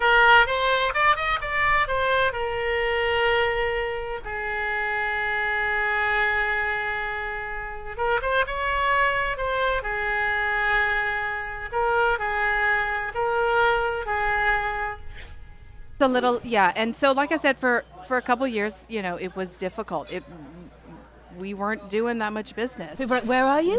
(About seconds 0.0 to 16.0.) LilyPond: \new Staff \with { instrumentName = "oboe" } { \time 4/4 \tempo 4 = 128 ais'4 c''4 d''8 dis''8 d''4 | c''4 ais'2.~ | ais'4 gis'2.~ | gis'1~ |
gis'4 ais'8 c''8 cis''2 | c''4 gis'2.~ | gis'4 ais'4 gis'2 | ais'2 gis'2 | }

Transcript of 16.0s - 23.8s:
a little yeah, and so like I said, for for a couple years, you know, it was difficult. It we weren't doing that much business. People like, where are you?